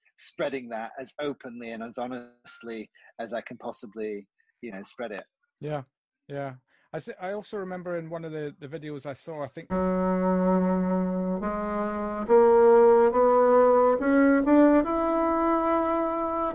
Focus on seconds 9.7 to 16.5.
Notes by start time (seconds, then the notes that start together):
9.70 F#3
11.40 G#3
12.27 A#3
13.11 B3
13.99 C#4
14.45 D4
14.84 E4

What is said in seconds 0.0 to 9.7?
spreading that as openly and as honestly as I can possibly, you know, spread it. Yeah, yeah. I th- I also remember in one of the, the videos I saw, I think